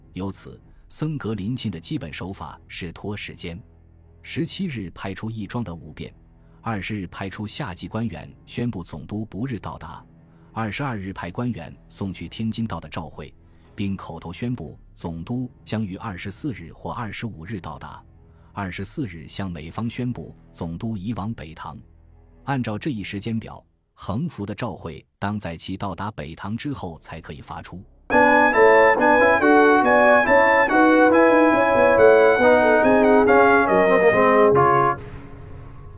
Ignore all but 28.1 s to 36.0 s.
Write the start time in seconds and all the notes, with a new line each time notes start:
28.10 B3 D4 B4 G#5
28.52 A3 E4 C#5 A5
28.96 B3 D4 B4 G#5
29.19 C#4 E4
29.39 D4 F#4 A4 F#5
29.82 B3 D5 G#5
30.24 C#4 E4 C#5 A5
30.68 D#4 F#4 B4 F#5
31.09 E4 G#5
31.29 D#4
31.52 C#4 C#5
31.75 B3
31.97 A3 F#5
32.38 B3 D#4 B4
32.61 A4
32.82 C4 G#4 G#5
33.03 F#5
33.26 C#4 F5
33.66 F#3 A#4 D#5
33.88 C4
34.01 A#3
34.10 G#3 C4 G#4
34.52 C#3 F4 C#5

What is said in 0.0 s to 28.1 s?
由此。森格林沁的基本手法是拖时间。十七日派出义庄的五便，二十日派出下级官员宣布总督不日到达，二十二日派官员送去天津道的召会，并口头宣布总督将于二十四日或二十五日到达。二十四日向美方宣布总督移往北塘。按照这一时间表，横幅的召会当在其到达北塘之后才可以发出，